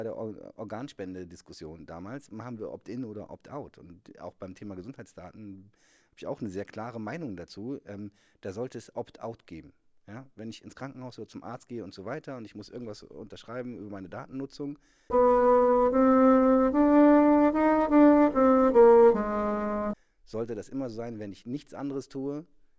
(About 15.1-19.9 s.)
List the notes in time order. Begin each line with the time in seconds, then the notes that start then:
15.10 B3
15.91 C4
16.72 D4
17.53 D#4
17.89 D4
18.34 C4
18.72 A#3
19.13 G#3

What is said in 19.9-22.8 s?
sollte das immer so sein, wenn ich nichts anderes tue,